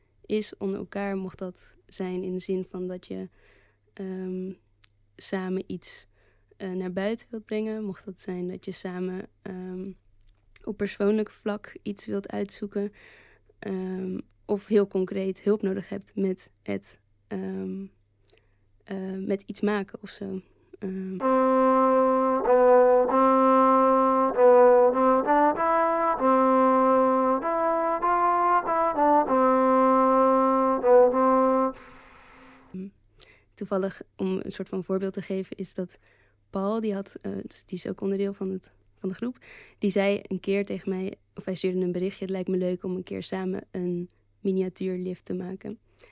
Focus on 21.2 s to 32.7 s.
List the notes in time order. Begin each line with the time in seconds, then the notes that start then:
21.20 C4
22.46 B3
23.10 C4
24.34 B3
24.93 C4
25.24 D4
25.55 E4
26.17 C4
27.41 E4
28.01 F4
28.66 E4
28.95 D4
29.28 C4
30.81 B3
31.11 C4